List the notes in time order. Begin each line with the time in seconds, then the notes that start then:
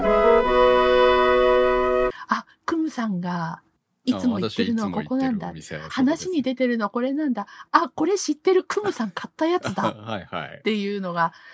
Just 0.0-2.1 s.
0.00 G#3 G#4 B4 E5
0.21 A#3
0.42 B3 F#4 D#5